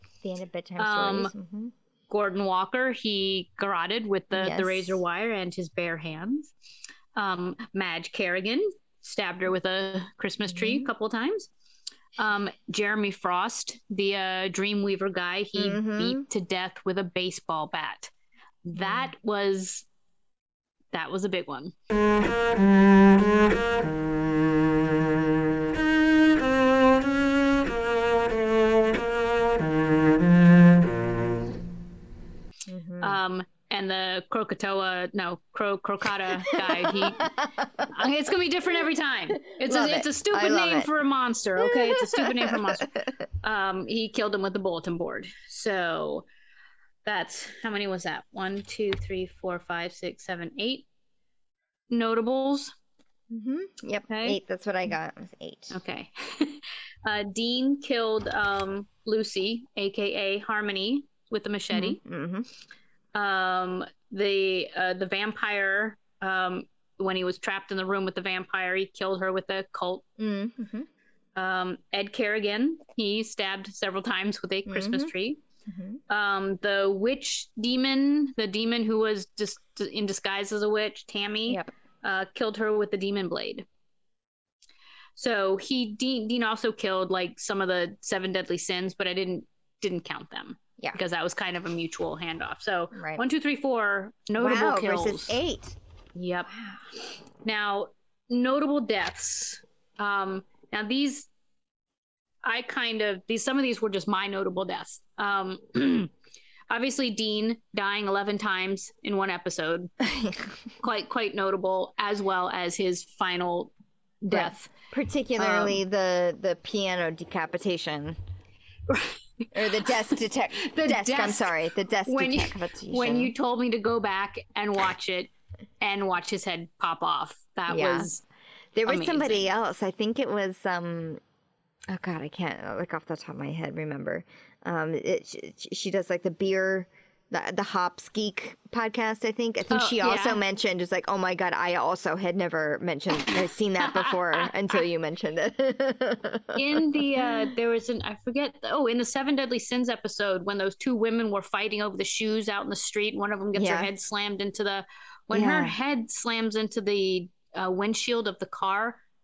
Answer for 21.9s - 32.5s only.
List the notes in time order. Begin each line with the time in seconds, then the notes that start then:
21.90 G#3
22.27 A#3
22.56 G3
23.19 G#3
23.53 A#3
23.83 D#3
25.74 D#4
26.39 C4
27.02 C#4
27.67 A#3
28.30 A3
28.96 A#3
29.59 D#3
30.19 F3
30.84 A#2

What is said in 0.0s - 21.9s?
The end of bedtime Um, stories. Mhm. Gordon Walker, he garroted with the, Yes. the razor wire and his bare hands. Um, Madge Carrigan stabbed her with a Christmas tree Mm-hmm. a couple of times. Um, Jeremy Frost, the uh, Dreamweaver guy, he Mhm. beat to death with a baseball bat. That Mm. was that was a big one.